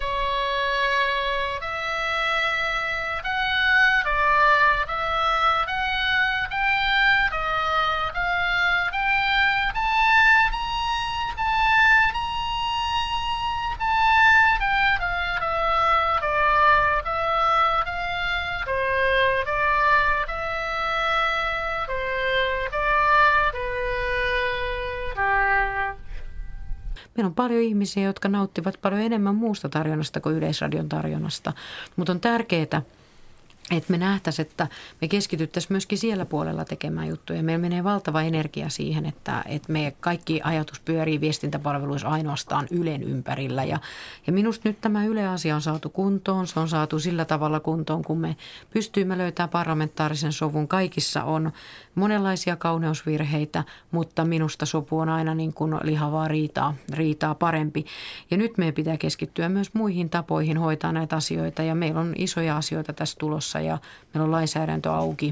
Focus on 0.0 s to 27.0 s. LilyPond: \new Staff \with { instrumentName = "oboe" } { \time 4/4 \tempo 4 = 74 cis''2 e''2 | fis''4 d''4 e''4 fis''4 | g''4 dis''4 f''4 g''4 | a''4 ais''4 a''4 ais''4~ |
ais''4 a''4 g''8 f''8 e''4 | d''4 e''4 f''4 c''4 | d''4 e''2 c''4 | d''4 b'2 g'4 | }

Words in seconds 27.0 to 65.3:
Meillä on paljon ihmisiä, jotka nauttivat paljon enemmän muusta tarjonnasta kuin yleisradion tarjonnasta, mutta on tärkeää, että me nähtäisiin, että me keskityttäisiin myöskin siellä puolella tekemään juttuja. Meillä menee valtava energia siihen, että, että me kaikki ajatus pyörii viestintäpalveluissa ainoastaan Ylen ympärillä. Ja, ja minusta nyt tämä Yle-asia on saatu kuntoon. Se on saatu sillä tavalla kuntoon, kun me pystyimme löytämään parlamentaarisen sovun. Kaikissa on monenlaisia kauneusvirheitä, mutta minusta sopu on aina niin kuin lihavaa riitaa, riitaa parempi. Ja nyt meidän pitää keskittyä myös muihin tapoihin hoitaa näitä asioita. Ja meillä on isoja asioita tässä tulossa tulossa ja meillä on lainsäädäntö auki.